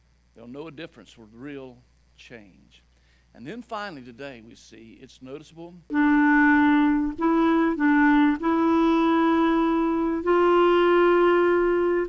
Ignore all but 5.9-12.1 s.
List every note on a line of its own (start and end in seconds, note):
5.90 7.12 D4
7.18 7.76 E4
7.76 8.37 D4
8.40 10.23 E4
10.23 12.06 F4